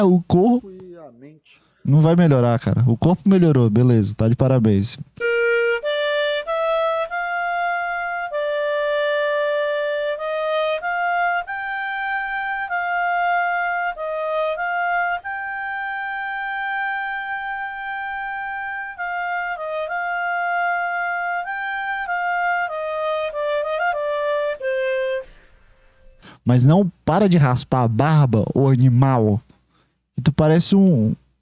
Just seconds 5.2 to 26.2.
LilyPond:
\new Staff \with { instrumentName = "clarinet" } { \time 4/4 \tempo 4 = 96 ais'4 d''4 e''4 f''4~ | f''4 d''2. | dis''4 f''4 g''2 | f''2 dis''4 f''4 |
g''1~ | g''2 f''4 dis''8 f''8~ | f''2 g''4 f''4 | dis''4 d''8 dis''16 f''16 d''4 c''4 | }